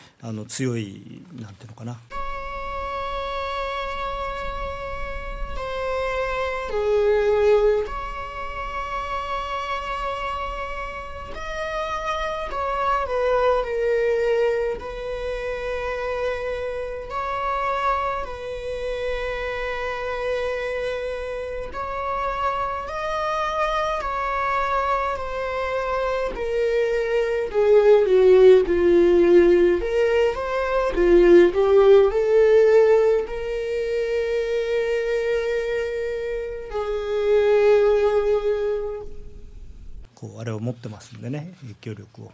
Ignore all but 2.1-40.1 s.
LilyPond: \new Staff \with { instrumentName = "viola" } { \time 4/4 \tempo 4 = 52 cis''2. c''4 | gis'4 cis''2. | dis''4 cis''8 b'8 ais'4 b'4~ | b'4 cis''4 b'2~ |
b'4 cis''4 dis''4 cis''4 | c''4 ais'4 gis'8 fis'8 f'4 | ais'8 c''8 f'8 g'8 a'4 ais'4~ | ais'2 gis'2 | }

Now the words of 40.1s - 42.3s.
こうあれを持ってますんでね影響力を。